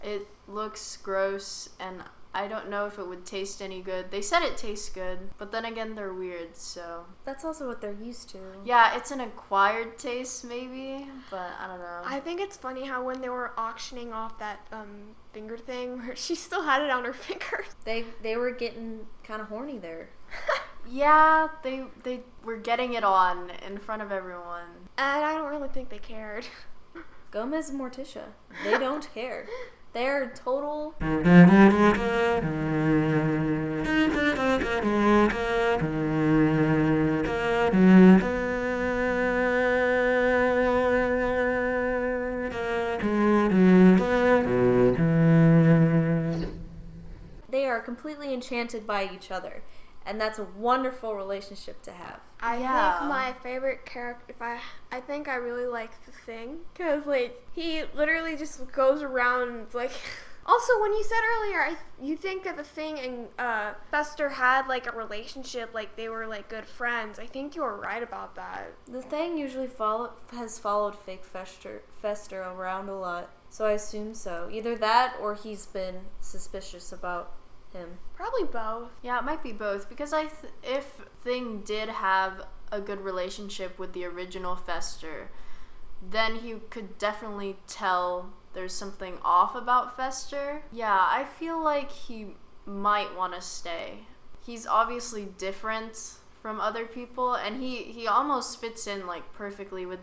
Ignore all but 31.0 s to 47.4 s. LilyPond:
\new Staff \with { instrumentName = "cello" } { \time 4/4 \tempo 4 = 125 dis8 f8 g8 gis8 ais4 dis4~ | dis2 dis'8 d'8 c'8 ais8 | gis4 ais4 dis2~ | dis4 ais4 fis4 b4~ |
b1~ | b1 | ais4 gis4 fis4 b4 | b,4 e2. | }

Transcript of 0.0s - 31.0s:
It looks gross, and I don't know if it would taste any good. They said it tastes good, but then again, they're weird, so. That's also what they're used to. Yeah, it's an acquired taste, maybe, but I don't know. I think it's funny how when they were auctioning off that um, finger thing, where she still had it on her finger. They they were getting kind of horny there. yeah, they they were getting it on in front of everyone. And I don't really think they cared. Gomez and Morticia, they don't care. They are total.